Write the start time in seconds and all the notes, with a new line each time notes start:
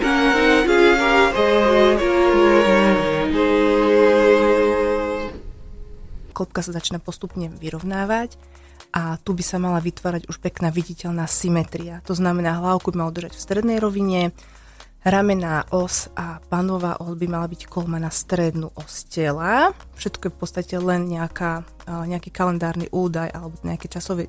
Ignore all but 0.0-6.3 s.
0.00 A#3 C#4 A#4 F#5
0.32 C4 D#4
0.63 C#4 F4 G#4 F5
0.98 G4 A#4
1.31 G#3 G#4 C5 D#5
1.65 F#4
1.97 A#3 F4 A#4 C#5
2.32 G#3
2.64 G3 D#4
2.99 D#3
3.29 G#3 G#4 C5